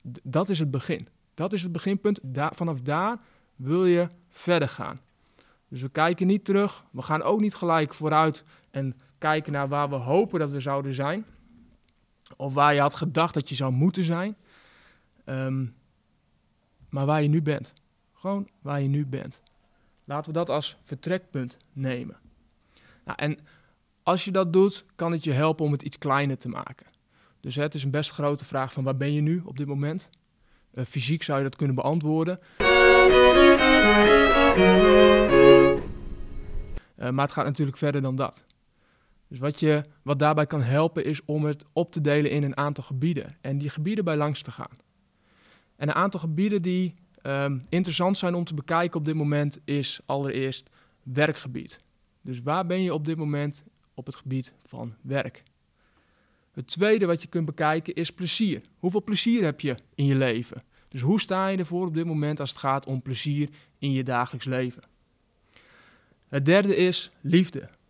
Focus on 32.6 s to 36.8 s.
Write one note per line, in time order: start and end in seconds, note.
32.60 33.08 A#3
32.60 33.32 F#4
32.60 33.10 C#5
32.60 33.08 F#5
33.08 33.35 B3
33.08 33.34 B4
33.08 33.57 D#5
33.32 33.58 C#4
33.32 33.56 F4
33.32 33.57 C#5
33.57 33.82 C4
33.57 33.83 D#4
33.57 34.29 D#5
33.57 34.05 F#5
33.82 34.06 G#3
33.82 34.32 G#4
34.06 34.30 C#4
34.06 34.54 E5
34.30 34.54 A#3
34.30 34.54 C#4
34.30 34.55 C#5
34.54 34.78 F#3
34.54 35.27 F#4
34.54 34.79 A#4
34.54 35.28 D#5
34.78 35.27 G#3
34.78 35.29 C5
35.27 35.76 C#3
35.27 35.78 F4
35.27 35.78 G#4
35.27 35.77 C#5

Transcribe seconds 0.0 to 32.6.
dat is het begin. Dat is het beginpunt. Vanaf daar wil je verder gaan. Dus we kijken niet terug. We gaan ook niet gelijk vooruit en kijken naar waar we hopen dat we zouden zijn. Of waar je had gedacht dat je zou moeten zijn. Ehm, maar waar je nu bent. Gewoon waar je nu bent. Laten we dat als vertrekpunt nemen. Nou, en als je dat doet, kan het je helpen om het iets kleiner te maken. Dus het is een best grote vraag van waar ben je nu op dit moment? Uh, fysiek zou je dat kunnen beantwoorden,